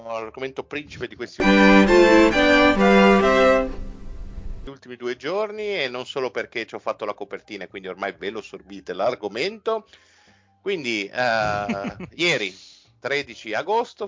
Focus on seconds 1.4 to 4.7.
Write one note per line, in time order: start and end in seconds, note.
1.40 1.88 G3
1.40 1.87 D4
1.40 1.86 B4
1.40 1.85 G5
1.86 2.33 A3
1.86 2.09 F4
1.86 2.31 C5
1.86 2.31 A5
2.09 2.31 E4
2.31 2.74 B3
2.31 2.76 D4
2.31 2.77 D5
2.31 2.76 G5
2.74 3.19 G3
2.74 3.67 G4
2.74 3.22 B4
2.74 3.21 F5
3.21 3.66 C4
3.21 3.67 C5
3.21 3.66 E5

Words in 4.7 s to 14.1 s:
ultimi due giorni e non solo perché ci ho fatto la copertina quindi ormai ve lo sorbite l'argomento. Quindi, eh, ieri 13 agosto,